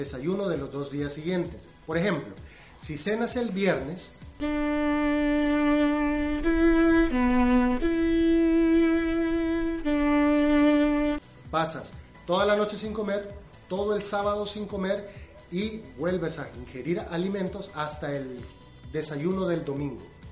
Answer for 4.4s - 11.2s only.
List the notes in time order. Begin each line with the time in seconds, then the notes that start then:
4.40 D4
6.43 E4
7.11 B3
7.81 E4
9.84 D4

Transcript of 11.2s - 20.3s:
pasas toda la noche sin comer, todo el sábado sin comer y vuelves a ingerir alimentos hasta el desayuno del domingo.